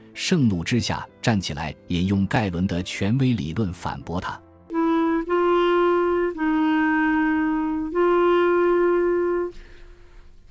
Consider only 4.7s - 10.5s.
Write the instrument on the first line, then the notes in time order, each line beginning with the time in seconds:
clarinet
4.70 E4
5.26 F4
6.34 D#4
7.91 F4